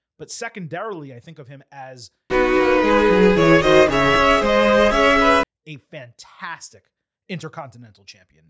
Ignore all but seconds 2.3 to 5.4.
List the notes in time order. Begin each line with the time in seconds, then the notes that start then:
2.30 B3 D#4 F#4 B4
2.58 A#3
2.82 G#3 G#4
3.09 F#3
3.35 E3 E4 C#5
3.61 D#3 F#4 C5 D#5
3.88 C#3 G#4 C#5 E5
4.15 C#4
4.41 G#3 C5 D#5
4.91 C#4 C#5 E5
5.20 B4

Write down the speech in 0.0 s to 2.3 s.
but secondarily, I think of him as